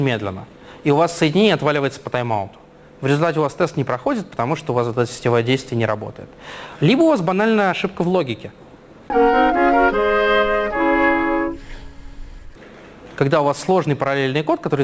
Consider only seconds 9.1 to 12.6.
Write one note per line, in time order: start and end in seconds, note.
9.10 9.31 A#3
9.10 9.30 C#4
9.10 9.52 A#4
9.10 9.50 F#5
9.31 9.52 C4
9.31 9.52 D#4
9.50 9.91 C#4
9.50 9.73 F4
9.50 9.71 G#4
9.50 9.91 F5
9.71 9.90 F#4
9.71 9.92 A#4
9.90 10.72 G#3
9.90 10.71 G#4
9.90 10.70 C5
9.90 10.72 D#5
10.70 11.54 C#3
10.70 11.55 E4
10.70 11.51 G#4
10.70 11.53 C#5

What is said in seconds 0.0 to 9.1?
медленно. И у вас соединение отваливается по тайм-ауту. В результате у вас тест не проходит, потому что у вас это сетевое действие не работает. Либо у вас банальная ошибка в логике,